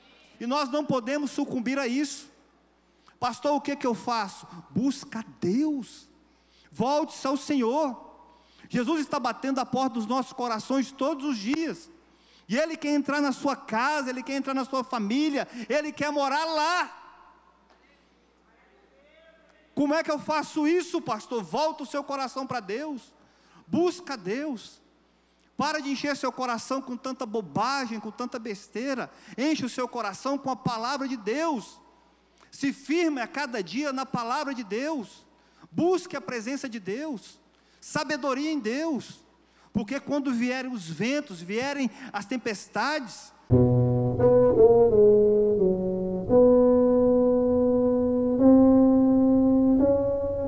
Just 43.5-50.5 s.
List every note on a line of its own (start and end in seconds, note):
43.50 44.18 B2
44.18 44.53 B3
44.56 44.90 A#3
44.90 45.57 G#3
45.57 46.27 F#3
46.29 48.38 B3
48.38 49.78 C4
49.79 50.48 C#4